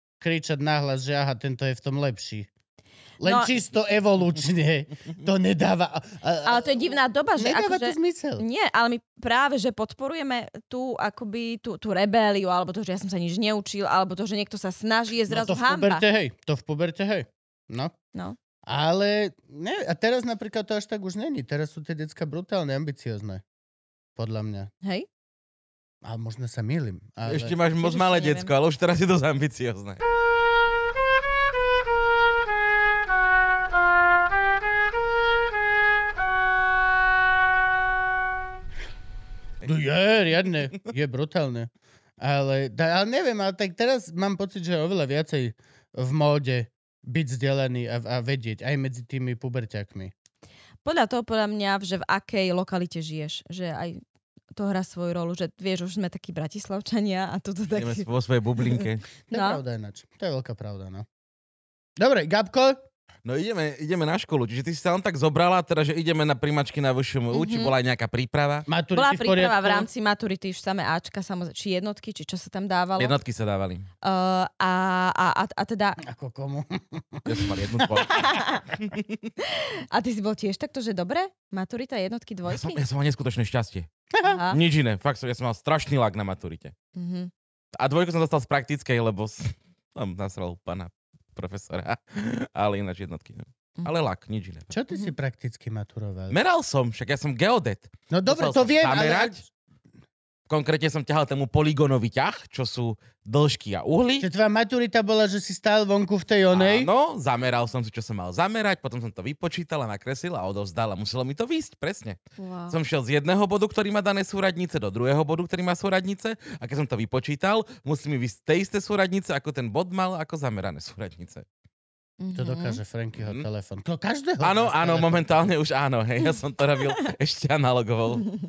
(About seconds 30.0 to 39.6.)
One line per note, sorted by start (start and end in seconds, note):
30.00 30.92 A#4
30.95 31.21 C5
31.21 31.52 C#5
31.53 31.83 B4
31.85 32.46 A#4
32.46 33.07 G#4
33.07 33.68 F#4
33.71 34.30 F4
34.30 34.60 G4
34.61 34.91 G#4
34.92 35.51 A#4
35.51 36.12 G#4
36.16 38.61 F#4